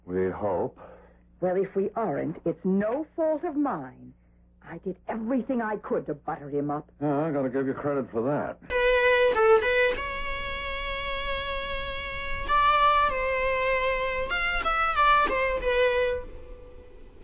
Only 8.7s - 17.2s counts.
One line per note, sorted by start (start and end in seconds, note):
8.70 9.32 B4
9.34 9.61 A4
9.61 9.93 B4
9.97 12.47 C#5
12.48 13.09 D5
13.09 14.30 C5
14.30 14.61 F5
14.64 14.95 E5
14.96 15.27 D5
15.29 15.60 C5
15.61 16.24 B4